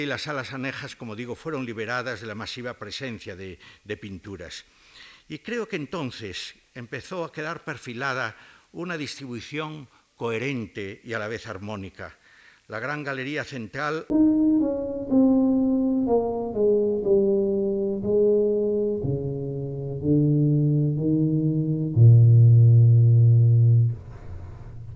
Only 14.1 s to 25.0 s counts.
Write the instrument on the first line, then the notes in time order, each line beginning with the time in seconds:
tuba
14.10 D#4
14.59 C#4
15.10 C4
16.06 A#3
16.53 G#3
17.04 G3
18.03 G#3
19.03 C#3
20.01 D3
20.96 D#3
21.95 A#2